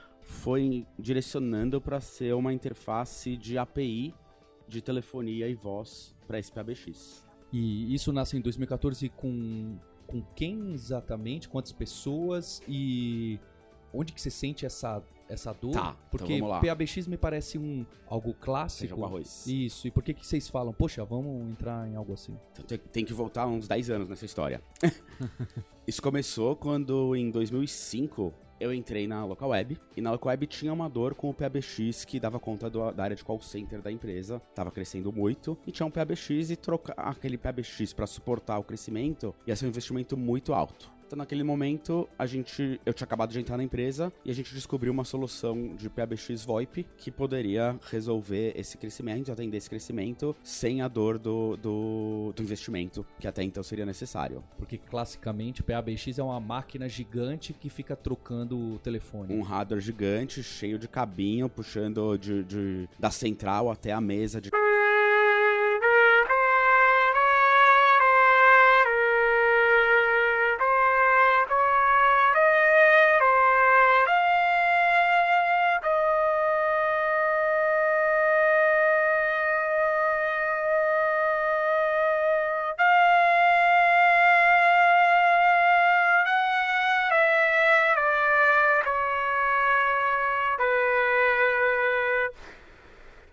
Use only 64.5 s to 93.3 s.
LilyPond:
\new Staff \with { instrumentName = "trumpet" } { \time 4/4 \tempo 4 = 69 gis'4. ais'8 c''4 cis''4 | c''4 ais'2 c''4 | cis''4 dis''4 c''4 f''4~ | f''4 dis''2.~ |
dis''1~ | dis''4 f''2.~ | f''4 fis''4 e''4 d''4 | cis''2 b'2 | }